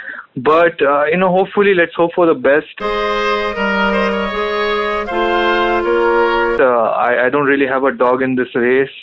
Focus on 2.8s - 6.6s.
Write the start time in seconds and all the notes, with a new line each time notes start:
2.80 G#3 G#4 C5 D#5
3.53 G3 A#4
3.92 C5
4.11 C#5
4.31 G#3 G#4
5.05 A3 F4 C5 F5
5.83 A#3 A#4 C#5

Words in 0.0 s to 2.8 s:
But uh, you know hopefully let's hope for the best.